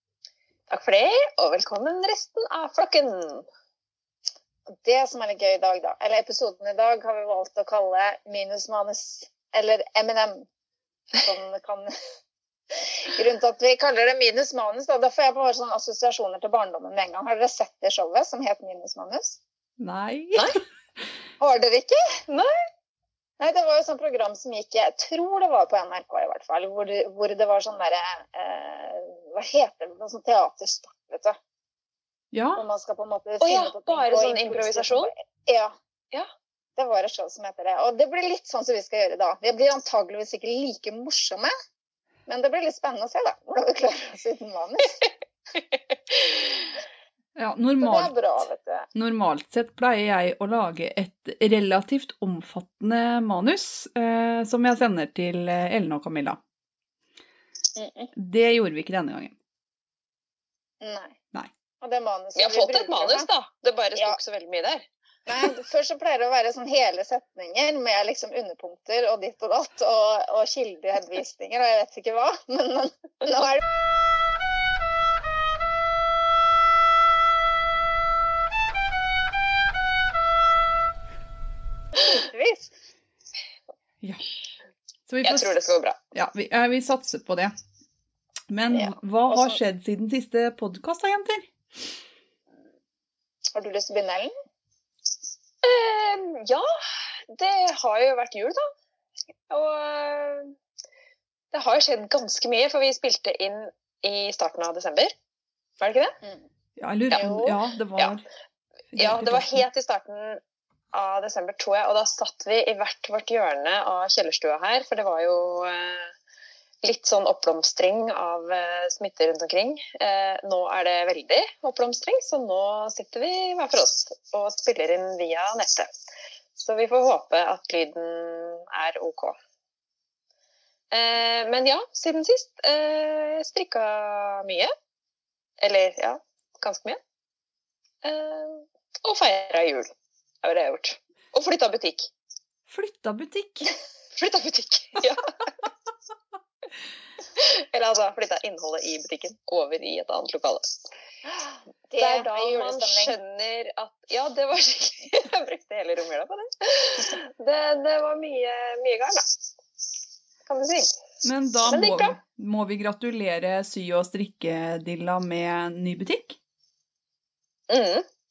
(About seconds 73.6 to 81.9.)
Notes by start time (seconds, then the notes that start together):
73.60 E5
74.39 F#5
74.80 E5
75.22 D#5
75.59 E5
78.51 A5
78.74 G5
78.90 F#5
79.32 G5
79.73 F#5
80.12 E5